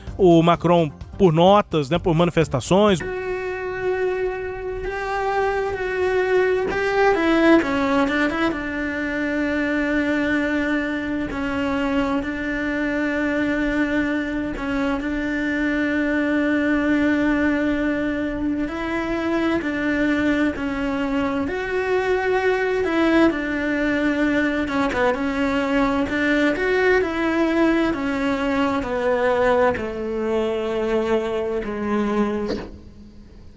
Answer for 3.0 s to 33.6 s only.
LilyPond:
\new Staff \with { instrumentName = "cello" } { \time 4/4 \tempo 4 = 65 fis'2 g'4 fis'4 | g'8 e'8 cis'8 d'16 e'16 d'2~ | d'4 cis'4 d'2~ | d'8 cis'8 d'2.~ |
d'4 e'4 d'4 cis'4 | fis'4. e'8 d'4. cis'16 b16 | cis'4 d'8 fis'8 e'4 cis'4 | b4 a2 gis4 | }